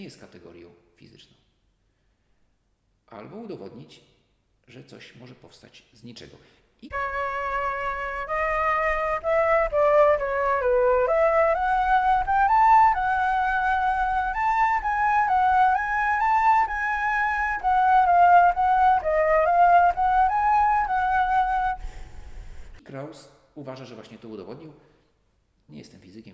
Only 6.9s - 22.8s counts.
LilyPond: \new Staff \with { instrumentName = "flute" } { \time 4/4 \tempo 4 = 129 cis''2. dis''4~ | dis''4 e''4 d''4 cis''4 | b'4 e''4 fis''4. g''8 | a''4 fis''2. |
a''4 gis''4 fis''4 gis''4 | a''4 gis''2 fis''4 | f''4 fis''4 dis''4 f''4 | fis''8. gis''4~ gis''16 fis''2 | }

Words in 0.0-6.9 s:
jest kategorią fizyczną albo udowodnić, że coś może powstać z niczego. I